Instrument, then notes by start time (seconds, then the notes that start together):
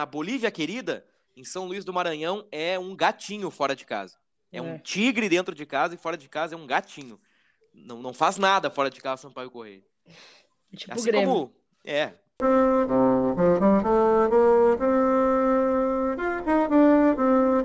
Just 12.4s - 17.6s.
bassoon
12.40 C4
12.86 C3
13.36 F3
13.59 G3
13.83 A3
14.29 A#3
14.79 C4
16.17 F4
16.46 D#4
16.69 D4
17.16 C4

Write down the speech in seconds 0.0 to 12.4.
Bolívia querida, em São Luís do Maranhão, é um gatinho fora de casa. É, um É. tigre dentro de casa e fora de casa é um gatinho. Não, não faz nada fora de casa o Sampaio Correia. É tipo Assim Grêmio. como. É,